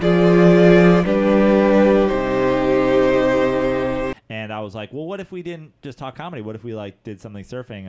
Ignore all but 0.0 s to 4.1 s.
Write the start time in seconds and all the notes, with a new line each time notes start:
0.00 F3 F4 G#4 D5
1.05 G3 D4 G4 B4
2.07 C3 D#4 C5